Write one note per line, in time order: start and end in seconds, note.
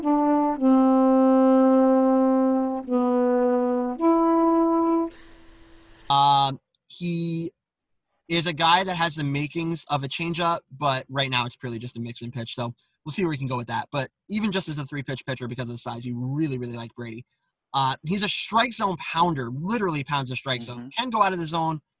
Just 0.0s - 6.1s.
0.00 0.56 D4
0.56 2.83 C4
2.84 3.96 B3
3.96 5.09 E4